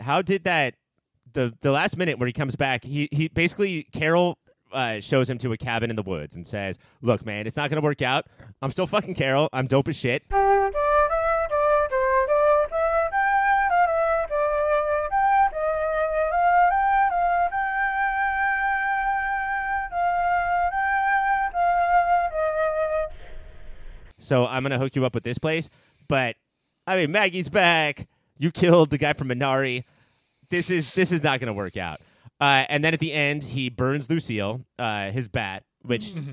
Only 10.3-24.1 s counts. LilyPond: \new Staff \with { instrumentName = "flute" } { \time 4/4 \tempo 4 = 150 g'4 d''4 e''4 d''4 | c''4 d''4 e''4 g''4~ | g''8 f''8 e''4 d''2 | g''4 dis''2 f''4 |
g''4 f''4 g''2~ | g''1 | f''2 g''2 | f''2 dis''2 | }